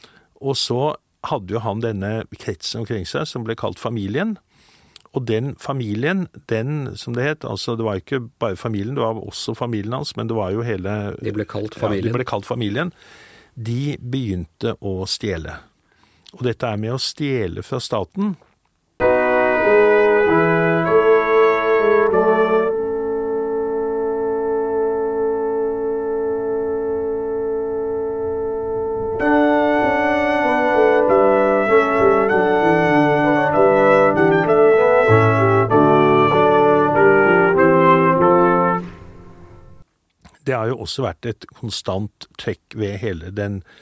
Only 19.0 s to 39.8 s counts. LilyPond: <<
  \new Staff \with { instrumentName = "trumpet" } { \time 4/4 \tempo 4 = 97 b'2. cis''4~ | cis''4 d''4 e''2~ | e''1~ | e''1~ |
e''8 fis''2. e''8~ | e''4. fis''2 e''8~ | e''8 fis''16 g''16 e''2 d''4~ | d''4 ais'4 c''4 a'4 | }
  \new Staff \with { instrumentName = "horn" } { \time 4/4 fis'4 gis'2 a'4~ | a'1~ | a'1~ | a'1~ |
a'2~ a'8 b'4.~ | b'8 a'2~ a'8 b'16 cis''16 b'8~ | b'8 g'8 a'4. g'8 fis'4 | a'4 g'2 f'4 | }
  \new Staff \with { instrumentName = "trombone" } { \time 4/4 dis'2 e'2~ | e'4 a4 cis'2~ | cis'1~ | cis'1~ |
cis'8 d'2.~ d'8~ | d'8 cis'4 d'2~ d'8~ | d'4. b8 cis'4 a4 | d'2 c'2 | }
  \new Staff \with { instrumentName = "tuba" } { \time 4/4 b4 gis4 e4 a4~ | a8 gis8 fis4 a2~ | a1~ | a1~ |
a8 d'4 cis'4 b8 a8 g8~ | g8 a8 g8 fis8 e8 d4 g8~ | g8 e8 a4 a,4 d4 | fis4 g8 f8 e4 f4 | }
>>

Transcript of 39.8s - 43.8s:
det har jo også vært et konstant trekk ved hele den,